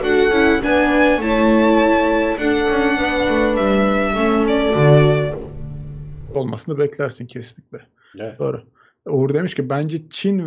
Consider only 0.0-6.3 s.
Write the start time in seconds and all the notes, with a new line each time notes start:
0.00 D4 F#4 A4 F#5
0.30 C#4 E4
0.62 B3 D4 B4 G#5
1.17 A3 E4 C#5 A5
2.37 D4 A4 F#5
2.69 C#4
2.96 B3 B4
3.28 A3
3.56 G3 E5
4.12 A3 C#4 A4
4.47 D5
4.71 D3 F#4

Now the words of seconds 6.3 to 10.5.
olmasını beklersin kesinlikle. Evet. Doğru. Uğur demiş ki bence Çin